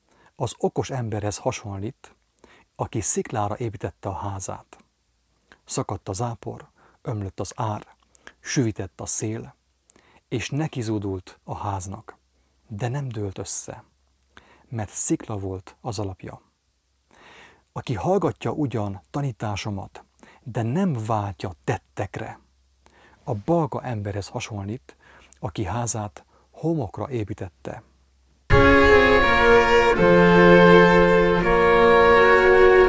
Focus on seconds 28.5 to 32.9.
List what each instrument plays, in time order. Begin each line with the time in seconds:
28.50 double bass C#4, cello F4, violin G#4, oboe C#5
28.87 double bass C4
29.22 double bass A#3, violin A#4
29.95 double bass F3, violin A4, oboe C5
31.42 double bass A#3, violin A#4, oboe C#5
32.16 cello F#4